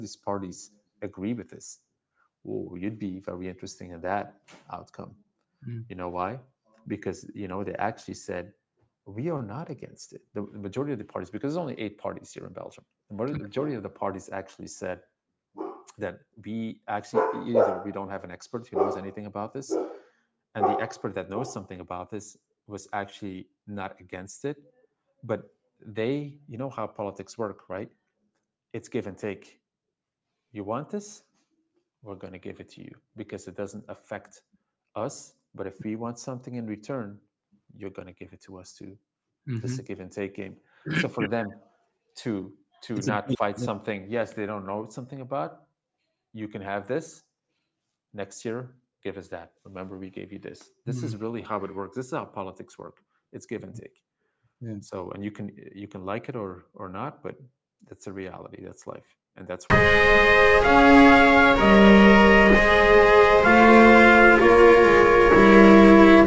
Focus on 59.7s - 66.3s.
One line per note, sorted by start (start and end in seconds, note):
59.70 60.63 G#3
59.70 61.55 G#4
59.70 60.62 C5
59.70 60.62 D#5
60.62 61.58 C#4
60.62 62.49 C#5
60.62 61.57 F5
61.56 62.50 G3
61.56 62.49 A#4
61.56 63.43 D#5
62.50 63.44 G#3
62.50 63.45 G#4
62.50 64.41 C5
63.43 64.38 A3
63.43 65.31 F4
63.43 64.37 F5
64.40 64.84 A#3
64.40 66.27 A#4
64.40 66.27 C#5
64.84 65.31 G#3
65.31 66.27 G3
65.31 66.25 E4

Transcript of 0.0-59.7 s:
these parties agree with this? Oh, you'd be very interesting in that outcome. Mm. You know why? Because you know they actually said we are not against it. The, majority of the parties, because there's only eight parties here in Belgium, the majority of the parties actually said that we actually either we don't have an expert who knows anything about this, and the expert that knows something about this was actually not against it, but they, you know how politics work, right? It's give and take. You want this, we're going to give it to you because it doesn't affect us. But if we want something in return, you're going to give it to us too. This is a mm-hmm. give and take game. So for them to to It's not big- fight something, yes, they don't know something about. You can have this next year. Give us that. Remember, we gave you this. This is really how it works. This is how politics work. It's give and take. Yeah. So, and you can you can like it or or not, but that's a reality. That's life, and that's